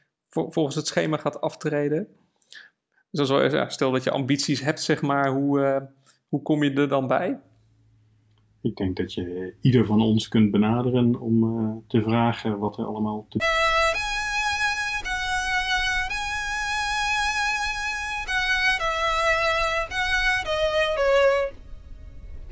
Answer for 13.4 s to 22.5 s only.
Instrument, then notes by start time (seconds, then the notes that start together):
violin
13.40 E5
13.94 G#5
15.04 F#5
16.09 G#5
18.27 F#5
18.79 E5
19.90 F#5
20.45 D#5
20.96 C#5